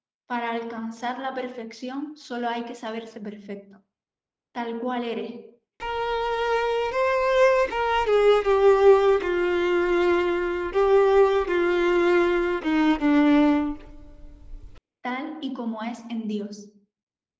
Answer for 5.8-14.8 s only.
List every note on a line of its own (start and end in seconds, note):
5.80 6.92 A#4
6.92 7.67 C5
7.70 8.06 A#4
8.06 8.44 G#4
8.44 9.20 G4
9.22 10.72 F4
10.72 11.48 G4
11.48 12.61 F4
12.63 12.99 D#4
12.99 13.75 D4